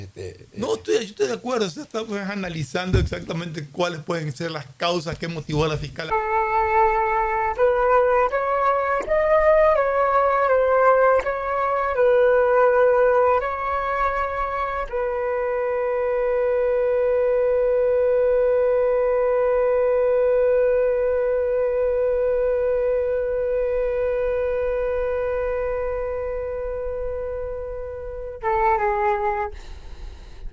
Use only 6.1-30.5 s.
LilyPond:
\new Staff \with { instrumentName = "flute" } { \time 4/4 \tempo 4 = 82 a'2 b'4 cis''4 | dis''4 cis''4 c''4 cis''4 | b'2 cis''2 | b'1~ |
b'1~ | b'1~ | b'1~ | b'2~ b'8 a'8 gis'4 | }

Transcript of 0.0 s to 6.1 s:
Este, No, estoy, yo estoy de acuerdo. Usted está pues, analizando exactamente cuáles pueden ser las causas que motivó a la fiscal